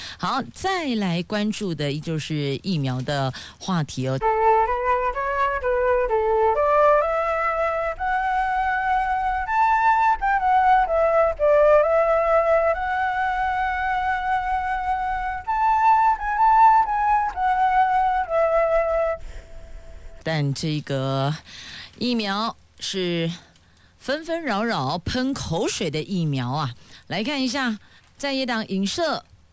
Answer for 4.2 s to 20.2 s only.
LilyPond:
\new Staff \with { instrumentName = "flute" } { \time 4/4 \tempo 4 = 128 a'4 b'4 cis''4 b'4 | a'4 d''4 e''2 | fis''2.~ fis''16 a''8.~ | a''8. g''8 fis''4 e''4 d''8.~ |
d''16 e''2 fis''4.~ fis''16~ | fis''1 | a''4. gis''8 a''4 gis''4 | fis''2 e''2 | }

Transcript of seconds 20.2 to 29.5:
但这个疫苗是纷纷扰扰喷口水的疫苗啊。来看一下，在野党影射